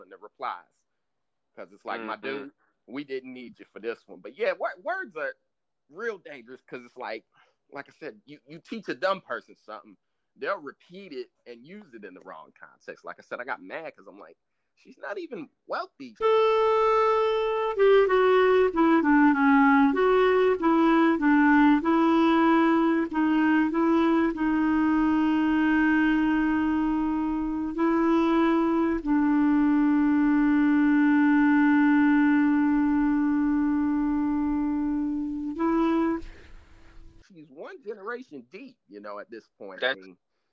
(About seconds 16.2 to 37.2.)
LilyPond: \new Staff \with { instrumentName = "clarinet" } { \time 4/4 \tempo 4 = 96 a'2~ a'8 g'8 fis'4 | e'8 d'8 cis'4 fis'4 e'4 | d'4 e'2 dis'4 | e'4 dis'2.~ |
dis'2~ dis'8 e'4.~ | e'8 d'2.~ d'8~ | d'1~ | d'2. e'4 | }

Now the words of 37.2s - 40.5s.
She's one generation deep, you know, at this point. That's, I mean,